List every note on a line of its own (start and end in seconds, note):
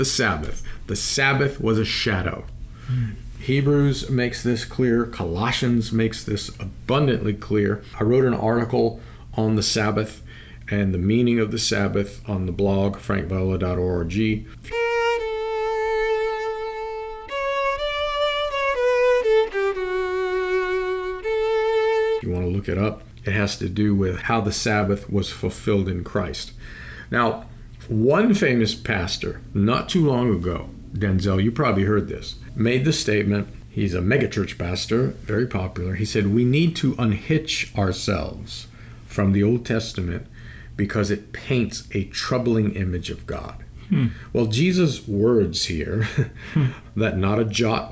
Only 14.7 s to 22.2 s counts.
14.71 15.19 A#4
15.19 17.28 A4
17.29 17.78 C#5
17.78 18.50 D5
18.50 18.74 C#5
18.74 19.22 B4
19.22 19.47 A4
19.52 19.75 G4
19.75 21.22 F#4
21.22 22.21 A4